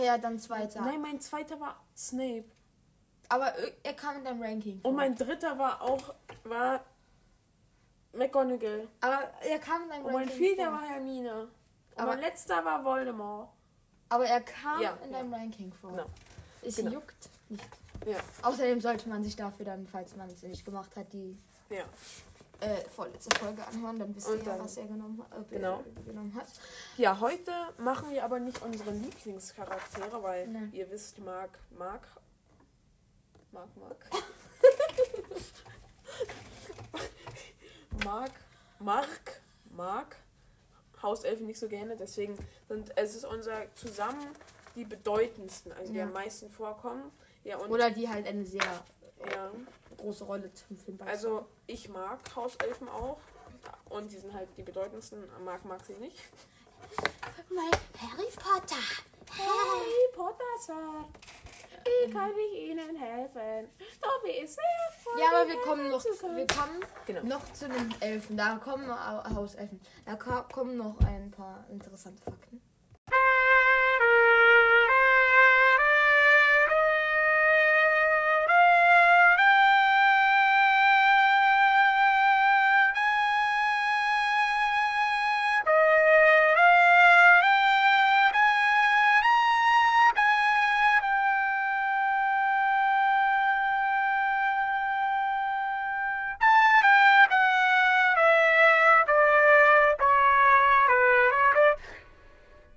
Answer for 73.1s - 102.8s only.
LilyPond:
\new Staff \with { instrumentName = "trumpet" } { \time 4/4 \tempo 4 = 67 c''4 ais'4 c''4 d''4 | dis''2 f''4 g''4~ | g''2. gis''4~ | gis''2 dis''4 f''4 |
g''4 gis''4 ais''4 gis''4 | g''1~ | g''2 a''8 g''8 fis''4 | e''4 d''4 cis''4 b'8 cis''16 d''16 | }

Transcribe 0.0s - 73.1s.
Ah ja, dann zweiter. Nein, mein zweiter war Snape. Aber er kam in deinem Ranking vor. Und mein dritter war auch, war McGonagall. aber er kam in deinem Und mein Ranking vierter vor. war Hermine. Und Aber- mein letzter war Voldemort. Aber er kam Ja, in ja. deinem Ranking vor. Genau. Es Genau. juckt nicht. Ja, Außerdem sollte man sich dafür dann, falls man es nicht gemacht hat, die ja. Äh, vorletzte Folge anhören. Dann wisst ihr ja, was er genommen, hat- äh, Genau. genommen hat. Ja, heute machen wir aber nicht unsere Lieblingscharaktere, weil Nein. ihr wisst, Marc, Marc, Marc, Marc, Marc, Marc, Marc, Hauselfen nicht so gerne, deswegen sind es ist unser zusammen die bedeutendsten, also die Ja. am meisten vorkommen. Ja, und Oder die halt eine sehr ja, große Rolle zum Film beitragen. also ich mag Hauselfen auch. Und die sind halt die bedeutendsten. Marc mag sie nicht. mein Harry Potter. Harry Potter, Sir. Wie kann ich Ihnen helfen? Dobby ist sehr froh, Ja, aber wir kommen noch, wir kommen Genau. noch zu den Elfen. Da kommen Au- Hauselfen. Da kommen noch ein paar interessante Fakten.